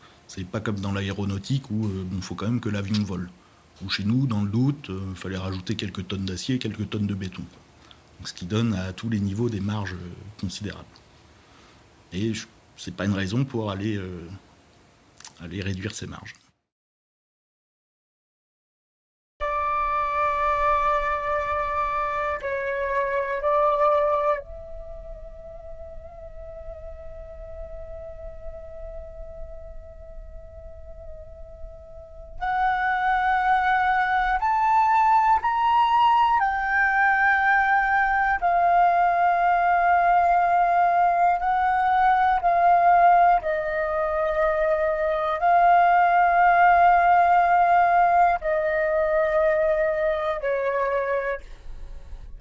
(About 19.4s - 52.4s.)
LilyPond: \new Staff \with { instrumentName = "flute" } { \time 4/4 \tempo 4 = 60 d''2. cis''4 | d''4 e''2.~ | e''1~ | e''4 fis''2 a''4 |
ais''4 g''2 f''4~ | f''2 fis''4 f''4 | dis''2 f''2~ | f''4 dis''2 cis''4 | }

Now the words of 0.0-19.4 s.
C'est pas comme dans l'aéronautique où il faut quand même que l'avion vole. Ou chez nous, dans le doute, il fallait rajouter quelques tonnes d'acier, quelques tonnes de béton. ce qui donne à tous les niveaux des marges considérables. Et c'est pas une raison pour aller réduire ces marges.